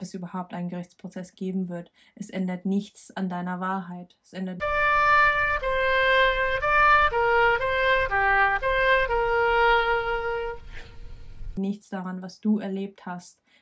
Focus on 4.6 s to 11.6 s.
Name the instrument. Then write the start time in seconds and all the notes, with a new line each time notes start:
oboe
4.60 D5
5.62 C5
6.61 D5
7.11 A#4
7.59 C5
8.09 G4
8.62 C5
9.08 A#4